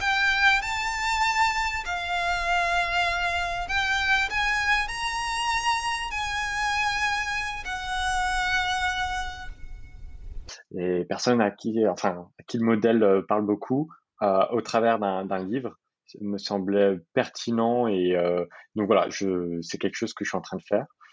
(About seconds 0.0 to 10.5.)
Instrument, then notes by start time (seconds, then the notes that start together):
violin
0.00 G5
0.61 A5
1.85 F5
3.67 G5
4.29 G#5
4.88 A#5
6.11 G#5
7.64 F#5